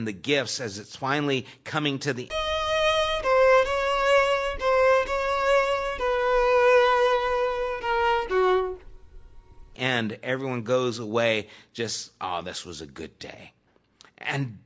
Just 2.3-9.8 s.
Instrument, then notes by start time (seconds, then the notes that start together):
violin
2.30 D#5
3.23 C5
3.64 C#5
4.59 C5
5.06 C#5
5.98 B4
7.80 A#4
8.29 F#4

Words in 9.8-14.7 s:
end. Everyone goes away just, oh, this was a good good day. And